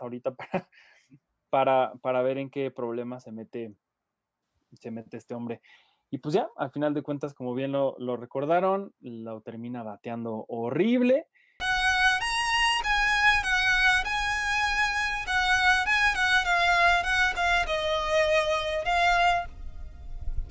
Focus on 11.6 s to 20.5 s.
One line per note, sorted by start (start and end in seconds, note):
11.60 12.20 F#5
12.20 12.81 A#5
12.83 13.43 G#5
13.43 14.04 F#5
14.04 15.25 G#5
15.27 15.86 F#5
15.86 16.15 G#5
16.15 16.45 F#5
16.45 17.03 F5
17.03 17.33 F#5
17.35 17.66 F5
17.66 18.84 D#5
18.84 19.45 F5